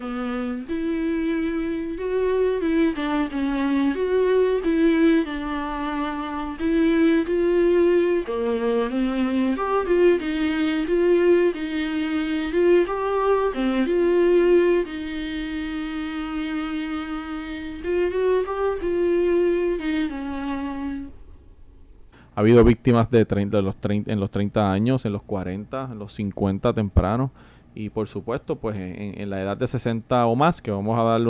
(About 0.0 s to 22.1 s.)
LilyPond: \new Staff \with { instrumentName = "viola" } { \time 4/4 \tempo 4 = 91 b4 e'2 fis'4 | e'8 d'8 cis'4 fis'4 e'4 | d'2 e'4 f'4~ | f'8 ais4 c'4 g'8 f'8 dis'8~ |
dis'8 f'4 dis'4. f'8 g'8~ | g'8 c'8 f'4. dis'4.~ | dis'2. f'8 fis'8 | g'8 f'4. dis'8 cis'4. | }